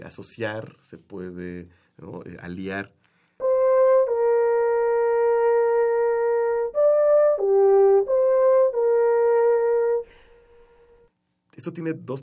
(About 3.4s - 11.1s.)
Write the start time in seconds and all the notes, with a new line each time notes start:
3.40 C5
4.07 A#4
6.74 D5
7.38 G4
8.06 C5
8.73 A#4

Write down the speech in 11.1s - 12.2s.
Esto tiene dos